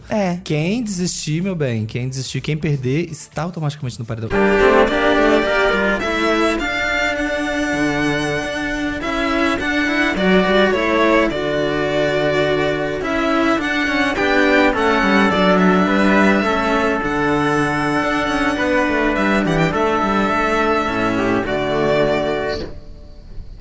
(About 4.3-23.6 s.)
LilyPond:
<<
  \new Staff \with { instrumentName = "violin" } { \time 4/4 \tempo 4 = 105 g'4 d''2 e''4 | f''4 fis''2.~ | fis''16 e''4 fis''4 d''4 cis''8.~ | cis''16 d''2. e''8.~ |
e''16 fis''4 g''4 fis''4 d''8 e''16~ | e''2~ e''16 fis''4.~ fis''16~ | fis''2 e''8 fis''16 g''16 e''4~ | e''2 d''2 | }
  \new Staff \with { instrumentName = "trumpet" } { \time 4/4 d'4 g'4 ais'4 a'4~ | a'1~ | a'1~ | a'1~ |
a'4~ a'16 g'4 a'4.~ a'16~ | a'16 b'4 a'2~ a'8.~ | a'4 b'4. g'8 a'4~ | a'4. g'8 fis'2 | }
  \new Staff \with { instrumentName = "cello" } { \time 4/4 ais8 c'8 d'4 g'8 f'8 e'4 | d'1~ | d'16 e'4 d'8 e'8 fis'4 e'8.~ | e'16 fis'2. e'8.~ |
e'16 d'8 cis'8 d'4 cis'4 d'8.~ | d'4~ d'16 cis'4 d'4.~ d'16~ | d'1~ | d'4 cis'4 a2 | }
  \new Staff \with { instrumentName = "cello" } { \time 4/4 g8 a8 ais8 a8 ais8 g8 a4 | d'2 d4~ d16 d'8.~ | d'16 cis'4 d'4 fis8 g8 a8.~ | a16 d2. cis'8.~ |
cis'16 d'4 b4 a8 g8 fis8.~ | fis16 g4 a4 d4.~ d16 | d'8 cis'8 b8 a8 g8 e8 a8 g8 | a4 a,4 d2 | }
>>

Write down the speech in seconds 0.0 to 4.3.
É. Quem desistir, meu bem, quem desistir, quem perder, está automaticamente no paredão.